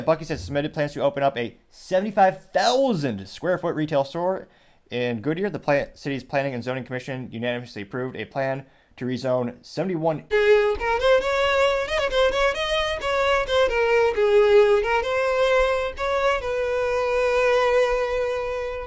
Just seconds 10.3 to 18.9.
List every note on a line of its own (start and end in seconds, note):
10.30 10.76 G#4
10.79 10.99 A#4
10.99 11.20 C5
11.20 11.87 C#5
11.87 11.99 D#5
11.99 12.10 C#5
12.10 12.31 C5
12.31 12.54 C#5
12.54 12.99 D#5
13.01 13.46 C#5
13.47 13.68 C5
13.68 14.13 A#4
14.15 14.83 G#4
14.83 15.02 A#4
15.02 15.92 C5
15.97 16.41 C#5
16.41 18.87 B4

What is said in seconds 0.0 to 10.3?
Buc-ee's has submitted plans to open up a 75,000 square foot retail store in Goodyear. The plan- city's Planning and Zoning Commission unanimously approved a plan to rezone 71